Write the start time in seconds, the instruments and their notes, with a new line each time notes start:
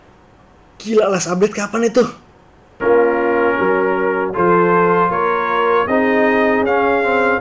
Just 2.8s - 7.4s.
2.80 tuba A#3, trombone C#4, horn F4, trumpet A#4
3.55 tuba F#3, horn A#4
4.33 tuba F3, trombone F4, horn A4, trumpet C5
5.09 tuba A#3, horn A#4, trumpet C#5
5.87 tuba C4, trombone D#4, horn G#4, trumpet D#5
6.60 tuba C#4, trumpet F5
6.67 trombone C#4
7.03 trombone C4